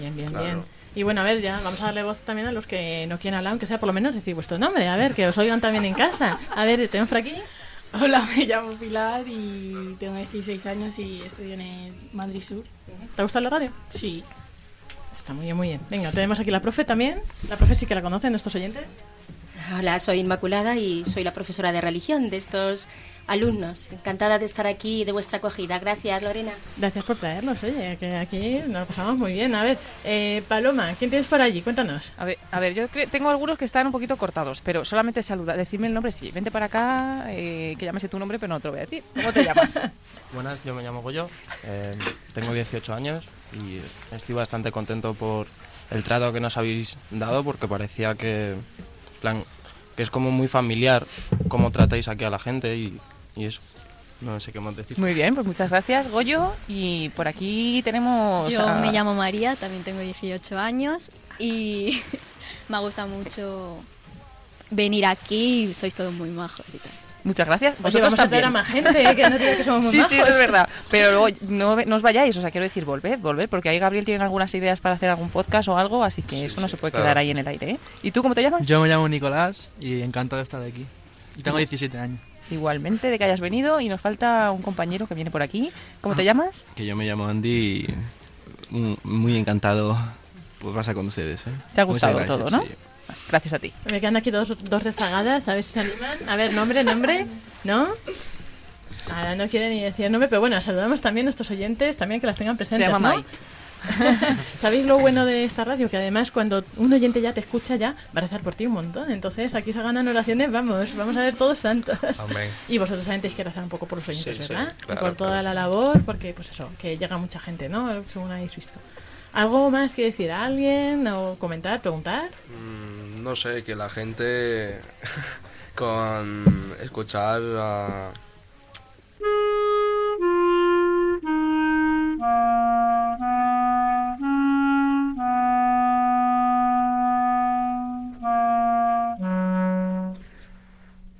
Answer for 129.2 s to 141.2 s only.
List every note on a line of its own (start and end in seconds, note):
129.20 130.18 G#4
130.18 131.18 F4
131.22 132.17 D#4
132.17 133.16 A#3
133.16 134.16 B3
134.17 135.14 C#4
135.14 138.14 B3
138.20 139.16 A#3
139.16 140.16 F#3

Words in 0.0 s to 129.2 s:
Bien, bien, Claro. bien. Y bueno, a ver, ya vamos a darle voz también a los que no quieren hablar, aunque sea por lo menos decir vuestro nombre, a ver, que os oigan también en casa. A ver, tenemos por aquí. Hola, me llamo Pilar y tengo 16 años y estudio en el Madrid Sur. ¿Te gusta la radio? Sí. Está muy bien, muy bien. Venga, tenemos aquí la profe también. La profe sí que la conocen nuestros oyentes. Hola, soy Inmaculada y soy la profesora de religión de estos alumnos. Encantada de estar aquí y de vuestra acogida. Gracias, Lorena. Gracias por traerlos, oye, que aquí nos lo pasamos muy bien. A ver, eh, Paloma, ¿quién tienes por allí? Cuéntanos. A ver, a ver, yo tengo algunos que están un poquito cortados, pero solamente saluda, decirme el nombre, sí. Vente para acá, eh, que llámese tu nombre, pero no te lo voy a decir. ¿Cómo te llamas? Buenas, yo me llamo Goyo, eh, tengo 18 años y estoy bastante contento por el trato que nos habéis dado porque parecía que, plan, que es como muy familiar cómo tratáis aquí a la gente y, y eso. No sé qué más decir. Muy bien, pues muchas gracias, Goyo. Y por aquí tenemos. Yo a- me llamo María, también tengo 18 años y me gusta mucho venir aquí y sois todos muy majos y tal. Muchas gracias. Oye, Vosotros vamos a traer también. a más gente, ¿eh? que no que somos muy Sí, sí, eso majos. es verdad. Pero luego no, no os vayáis, o sea, quiero decir, volved, volved, porque ahí Gabriel tiene algunas ideas para hacer algún podcast o algo, así que eso no se puede claro. quedar ahí en el aire. ¿eh? ¿Y tú cómo te llamas? Yo me llamo Nicolás y encantado de estar aquí. Y tengo 17 años. Igualmente, de que hayas venido y nos falta un compañero que viene por aquí. ¿Cómo te llamas? Que yo me llamo Andy y muy encantado pues pasar con ustedes. ¿eh? Te ha gustado gracias, todo, ¿no? sí. Gracias a ti. Me quedan aquí dos, dos rezagadas, a ver si se animan. A ver, nombre, nombre, ¿no? Ahora no quieren ni decir nombre, pero bueno, saludamos también a nuestros oyentes, también que las tengan presentes, llama ¿no? Mai. ¿Sabéis lo bueno de esta radio? Que además cuando un oyente ya te escucha ya, va a rezar por ti un montón. Entonces aquí se ganan oraciones, vamos, vamos a ver todos santos. Amén. Y vosotros también tenéis que rezar un poco por los oyentes, Sí, sí, ¿verdad? claro, y por toda claro. la labor, porque pues eso, que llega mucha gente, ¿no? Según habéis visto. ¿Algo más que decir a alguien o comentar, preguntar? Mm, no sé, que la gente con escuchar a...